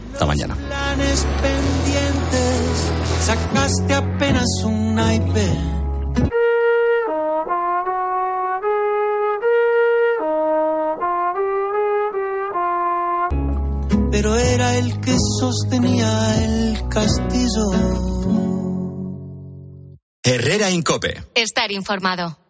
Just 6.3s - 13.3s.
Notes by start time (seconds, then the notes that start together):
6.30 A#4
7.07 D#4
7.48 F4
7.85 F#4
8.62 G#4
9.41 A#4
10.19 D#4
11.00 F4
11.34 G4
11.73 G#4
12.12 G4
12.53 F4